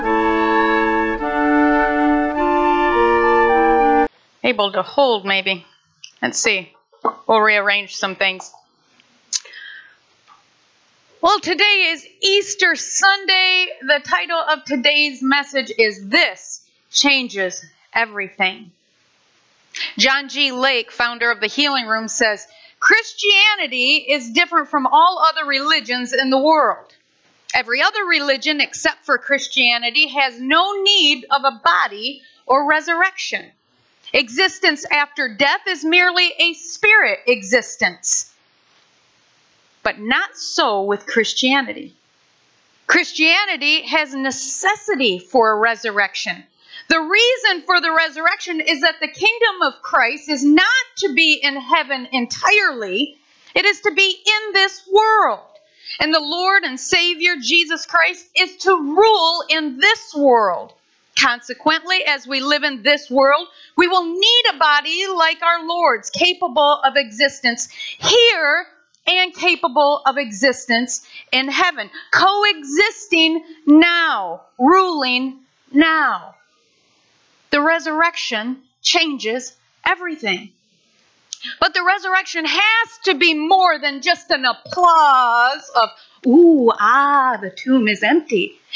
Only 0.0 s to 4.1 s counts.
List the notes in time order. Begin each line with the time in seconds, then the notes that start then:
0.00 A3 E4 C#5 A5
1.18 D4 A4 F#5
2.34 F4 D5 A5
2.90 A#3 A#5
3.21 A5
3.47 E4 G5
3.78 D4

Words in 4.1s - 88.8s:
able to hold, maybe. Let's see. We'll rearrange some things. Well, today is Easter Sunday. The title of today's message is This Changes Everything. John G. Lake, founder of the Healing Room, says Christianity is different from all other religions in the world. Every other religion except for Christianity has no need of a body or resurrection. Existence after death is merely a spirit existence. But not so with Christianity. Christianity has necessity for a resurrection. The reason for the resurrection is that the kingdom of Christ is not to be in heaven entirely, it is to be in this world. And the Lord and Savior Jesus Christ is to rule in this world. Consequently, as we live in this world, we will need a body like our Lord's, capable of existence here and capable of existence in heaven, coexisting now, ruling now. The resurrection changes everything. But the resurrection has to be more than just an applause of, ooh, ah, the tomb is empty.